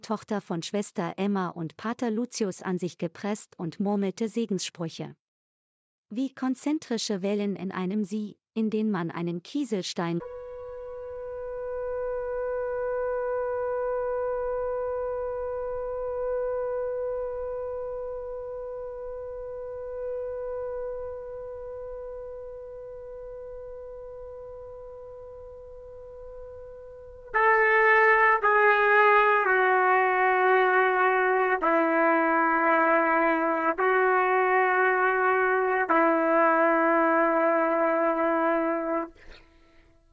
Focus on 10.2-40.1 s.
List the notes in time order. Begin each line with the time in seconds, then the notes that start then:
10.20 B4
27.33 A4
28.42 G#4
29.45 F#4
31.61 E4
33.77 F#4
35.89 E4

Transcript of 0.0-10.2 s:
Tochter von Schwester Emma und Pater Lucius an sich gepresst und murmelte Segenssprüche. Wie konzentrische Wellen in einem See, in den man einen Kieselstein